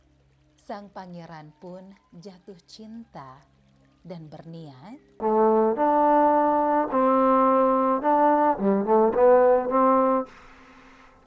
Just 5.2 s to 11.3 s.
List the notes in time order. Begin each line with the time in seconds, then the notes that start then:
5.20 A3
5.75 D4
6.91 C4
8.01 D4
8.57 G3
8.84 A3
9.14 B3
9.69 C4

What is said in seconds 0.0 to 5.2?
sang pangeran pun jatuh cinta dan berniat